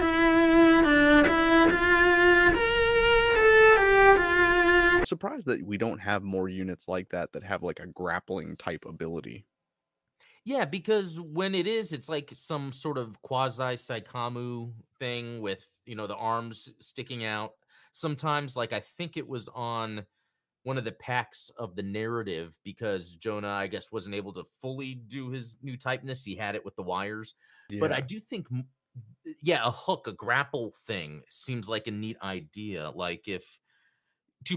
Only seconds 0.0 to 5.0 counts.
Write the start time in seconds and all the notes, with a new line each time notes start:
0.00 E4
0.83 D4
1.27 E4
1.70 F4
2.54 A#4
3.36 A4
3.77 G4
4.17 F4